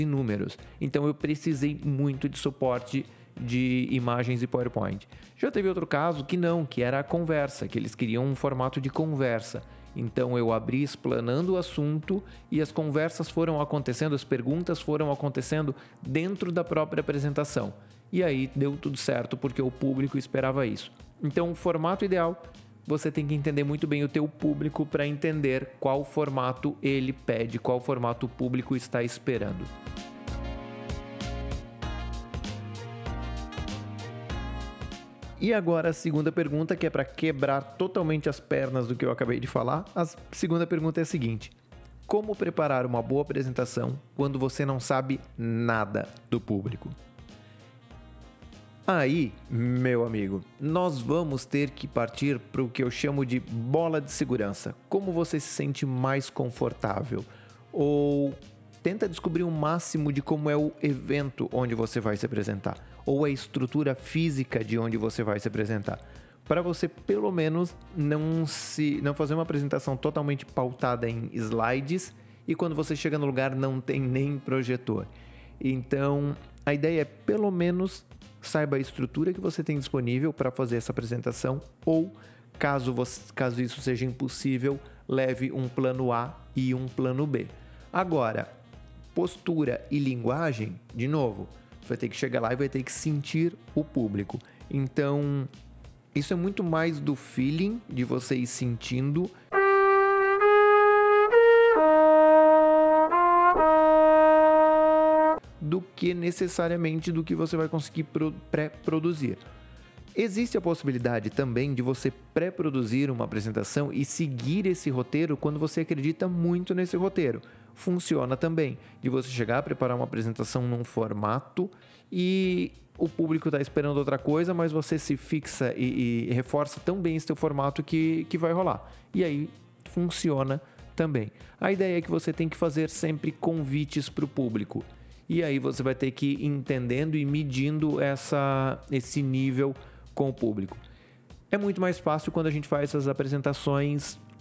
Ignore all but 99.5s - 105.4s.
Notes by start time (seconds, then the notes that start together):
99.53 G4
100.40 G#4
101.31 A#4
101.75 D#4
103.10 F4
103.57 D#4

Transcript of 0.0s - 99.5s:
e números. Então eu precisei muito de suporte de imagens e PowerPoint. Já teve outro caso que não, que era a conversa, que eles queriam um formato de conversa. Então eu abri explanando o assunto e as conversas foram acontecendo, as perguntas foram acontecendo dentro da própria apresentação. E aí deu tudo certo porque o público esperava isso. Então o formato ideal você tem que entender muito bem o teu público para entender qual formato ele pede, qual formato o público está esperando. E agora a segunda pergunta, que é para quebrar totalmente as pernas do que eu acabei de falar. A segunda pergunta é a seguinte: Como preparar uma boa apresentação quando você não sabe nada do público? Aí, meu amigo, nós vamos ter que partir para o que eu chamo de bola de segurança. Como você se sente mais confortável? Ou tenta descobrir o máximo de como é o evento onde você vai se apresentar, ou a estrutura física de onde você vai se apresentar, para você pelo menos não se não fazer uma apresentação totalmente pautada em slides e quando você chega no lugar não tem nem projetor. Então, a ideia é pelo menos saiba a estrutura que você tem disponível para fazer essa apresentação ou caso, você, caso isso seja impossível, leve um plano A e um plano B. Agora, postura e linguagem, de novo, vai ter que chegar lá e vai ter que sentir o público. Então, isso é muito mais do feeling de você ir sentindo